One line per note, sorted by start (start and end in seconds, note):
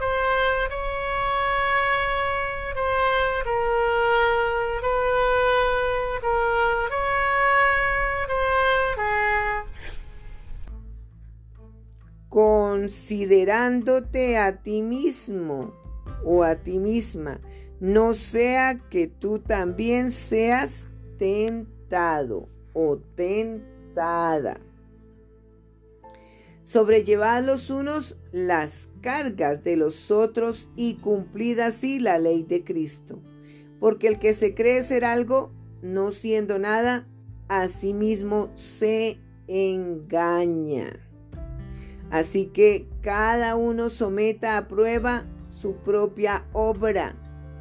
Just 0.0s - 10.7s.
0.00 0.69 C5
0.69 2.75 C#5
2.75 3.44 C5
3.45 4.82 A#4
4.82 6.19 B4
6.22 6.90 A#4
6.90 8.28 C#5
8.28 8.97 C5
8.97 9.66 G#4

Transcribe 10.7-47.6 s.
considerándote a ti mismo o a ti misma, no sea que tú también seas tentado o tentada. Sobrellevad los unos las cargas de los otros y cumplid así la ley de Cristo. Porque el que se cree ser algo, no siendo nada, a sí mismo se engaña. Así que cada uno someta a prueba su propia obra